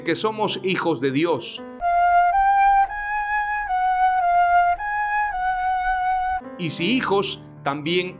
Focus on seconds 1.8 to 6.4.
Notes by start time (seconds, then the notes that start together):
1.80 F5
2.32 G5
2.88 G#5
3.66 F#5
4.20 F5
4.77 G#5
5.31 F#5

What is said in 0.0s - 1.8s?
que somos hijos de Dios,